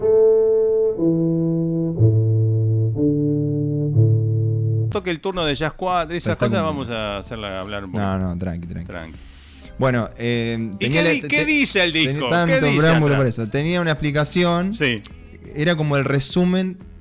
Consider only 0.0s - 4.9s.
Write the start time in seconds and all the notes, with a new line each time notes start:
0.00 A3
0.97 E3
1.97 A2
2.95 D3
3.93 A2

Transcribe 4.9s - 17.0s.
toque el turno de Jazz Squad, esas cosas como- vamos a hacerla hablar un poco. No, no, tranqui, tranqui. Tranqui. Bueno, eh, ¿Y qué di- qué dice el disco? Tanto ¿Qué dice preámbulo atrás? por eso. Tenía una explicación. Sí, Era como el resumen